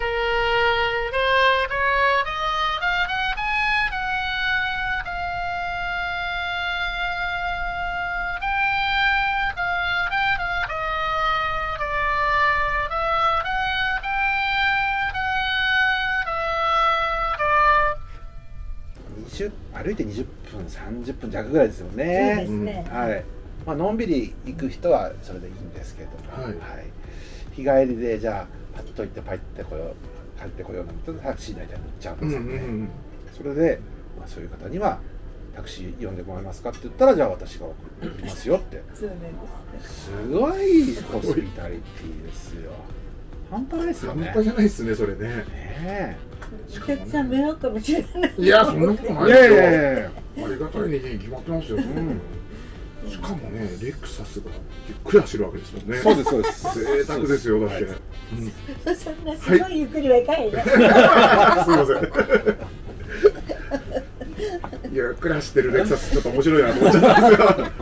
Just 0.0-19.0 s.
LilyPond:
\new Staff \with { instrumentName = "oboe" } { \time 4/4 \tempo 4 = 107 ais'2 c''4 cis''4 | dis''4 f''8 fis''8 gis''4 fis''4~ | fis''4 f''2.~ | f''2. g''4~ |
g''4 f''4 g''8 f''8 dis''4~ | dis''4 d''2 e''4 | fis''4 g''2 fis''4~ | fis''4 e''2 d''4 | }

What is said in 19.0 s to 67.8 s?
20歩いて20分30分弱ぐらいですよそうねですね、はい。まあのんびり行く人はそれでいいんですけども、はい。日帰りでじゃあパッと行ってパッてこよう帰ってこようなんてタクシー大体乗っちゃうんうんですよね、うんうんそれで、まあ、そういう方にはタクシー呼んでもらえますかって言ったらじゃあ私が送りますよって。すごいホスピタリティですよ半端ないですよ半ね端じゃないですねそれね。ねお客さん迷惑かもしれない。いやそんなことえないいですよ。やいやいやいや。ありがたいに決まってますよ、ん。しかもねレクサスがゆっくり走るわけですもんね。そうですそうです。贅沢ですよだって、はい。うんそんなすごいゆっくりはいかんよ、 すいません。ゆっくり走ってるレクサスちょっと面白いなと思っちゃったんですよ。